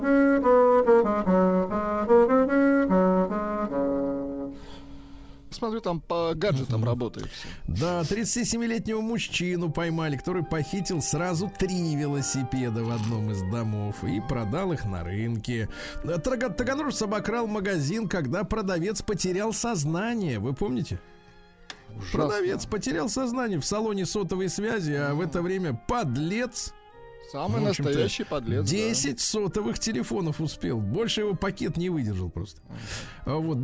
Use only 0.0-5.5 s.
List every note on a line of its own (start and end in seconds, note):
0.00 0.41 C#4
0.42 0.82 B3
0.85 1.03 A#3
1.03 1.23 G#3
1.25 1.66 F#3
1.69 2.06 G#3
2.06 2.27 A#3
2.27 2.46 C4
2.46 2.87 C#4
2.88 3.28 F#3
3.28 3.68 G#3
3.68 4.50 C#3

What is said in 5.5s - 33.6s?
смотрю, там по гаджетам работает все. Да, 37-летнего мужчину поймали, который похитил сразу три велосипеда в одном из домов и продал их на рынке. Тага- Таганрожец обокрал магазин, когда продавец потерял сознание. Вы помните? Продавец потерял сознание в салоне сотовой связи, а в это время подлец Самый Ну, настоящий подлец. да. 10 сотовых телефонов успел. Больше его пакет не выдержал просто. А вот